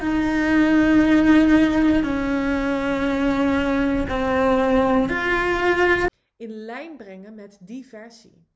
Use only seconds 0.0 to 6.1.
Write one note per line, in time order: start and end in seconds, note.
0.00 2.03 D#4
2.03 4.06 C#4
4.09 5.09 C4
5.09 6.08 F4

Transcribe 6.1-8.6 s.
in lijn brengen met die versie.